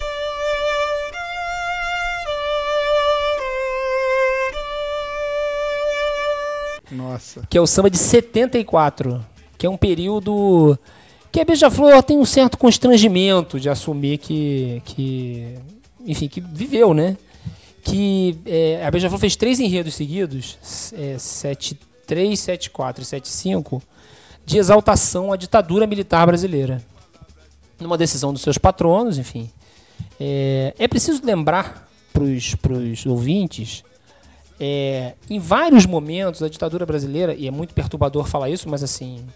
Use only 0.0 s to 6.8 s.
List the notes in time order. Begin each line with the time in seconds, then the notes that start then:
0.00 D5
1.13 F5
2.25 D5
3.39 C5
4.52 D5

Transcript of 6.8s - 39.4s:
Nossa. Que é o samba de 74, que é um período que a Beija-Flor tem um certo constrangimento de assumir que, que enfim, que viveu, né? Que é, a Beija-Flor fez três enredos seguidos, é, 73, 74 e 75, de exaltação à ditadura militar brasileira. Numa decisão dos seus patronos, enfim. É, é preciso lembrar para os ouvintes é, em vários momentos, a ditadura brasileira, e é muito perturbador falar isso, mas assim,